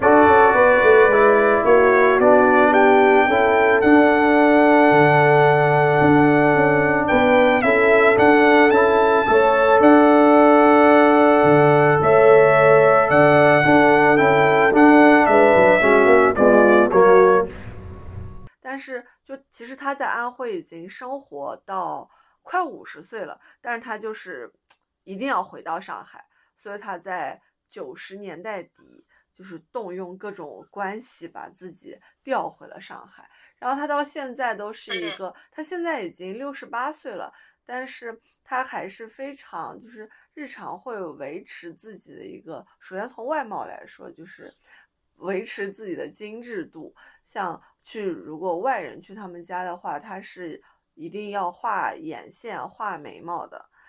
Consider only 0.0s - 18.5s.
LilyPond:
<<
  \new Staff \with { instrumentName = "trumpet" } { \time 4/4 \tempo 4 = 110 d''2. cis''4 | d''4 g''2 fis''4~ | fis''1~ | fis''4 g''4 e''4 fis''4 |
a''2 fis''2~ | fis''2 e''2 | fis''2 g''4 fis''4 | e''2 d''4 cis''4 | }
  \new Staff \with { instrumentName = "horn" } { \time 4/4 a'4 b'2 fis'4~ | fis'4 g'4 a'2~ | a'1~ | a'4 b'4 a'2~ |
a'4 cis''4 d''2~ | d''2 cis''2 | d''4 a'2. | b'4 fis'4 f'4 fis'4 | }
  \new Staff \with { instrumentName = "trombone" } { \time 4/4 fis'2 e'2 | d'2 e'4 d'4~ | d'1~ | d'2 e'4 d'4 |
e'4 a'2.~ | a'1~ | a'4 d'4 e'4 d'4~ | d'4 cis'4 gis4 ais4 | }
  \new Staff \with { instrumentName = "tuba" } { \time 4/4 d'8 cis'8 b8 a8 gis4 ais4 | b2 cis'4 d'4~ | d'4 d2 d'4 | cis'4 b4 cis'4 d'4 |
cis'4 a4 d'2~ | d'4 d4 a2 | d4 d'4 cis'4 d'4 | gis8 fis8 gis8 ais8 b4 fis4 | }
>>